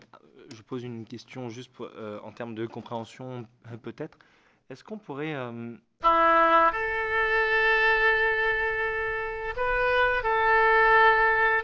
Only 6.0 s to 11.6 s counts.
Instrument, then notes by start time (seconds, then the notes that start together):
oboe
6.02 E4
6.72 A4
9.56 B4
10.23 A4